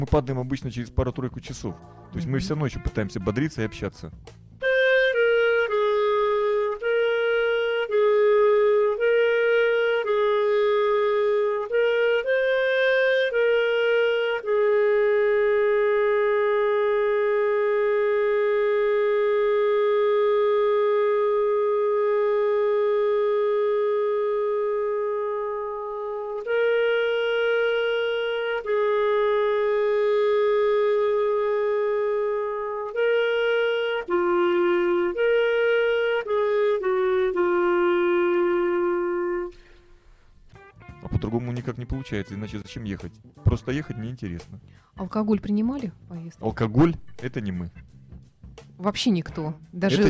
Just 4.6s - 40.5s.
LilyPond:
\new Staff \with { instrumentName = "clarinet" } { \time 4/4 \tempo 4 = 55 c''8 ais'8 gis'4 ais'4 gis'4 | ais'4 gis'4. ais'8 c''4 | ais'4 gis'2.~ | gis'1~ |
gis'1 | ais'2 gis'2~ | gis'2 ais'4 f'4 | ais'4 gis'8 fis'8 f'2 | }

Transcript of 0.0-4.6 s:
мы падаем обычно через пару-тройку часов. То есть mm-hmm. мы все ночью пытаемся бодриться и общаться.